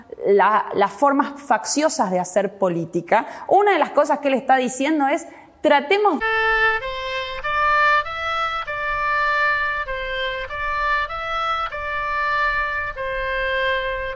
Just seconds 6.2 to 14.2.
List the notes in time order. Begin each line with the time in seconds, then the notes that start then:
6.20 A4
6.80 C5
7.43 D5
8.04 E5
8.66 D5
9.86 C5
10.49 D5
11.08 E5
11.70 D5
12.96 C5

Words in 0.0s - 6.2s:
la, las formas facciosas de hacer política, una de las cosas que él está diciendo es tratemos